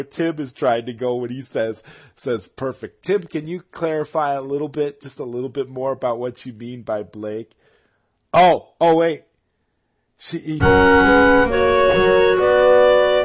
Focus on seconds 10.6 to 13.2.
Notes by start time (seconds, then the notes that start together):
10.60 F#3 C#4 A#4 F#5
11.03 G#3 B4
11.43 A#3 F#4 C#5
11.51 C#5
11.93 F#3 A#4
12.38 B3 B4 D5